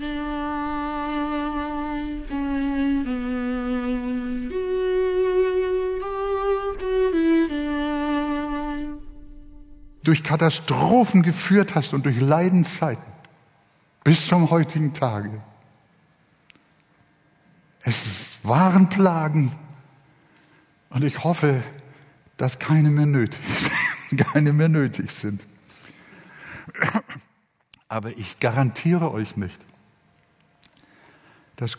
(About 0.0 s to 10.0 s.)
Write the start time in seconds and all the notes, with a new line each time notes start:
0.00 D4
2.30 C#4
3.04 B3
4.50 F#4
6.00 G4
6.80 F#4
7.12 E4
7.48 D4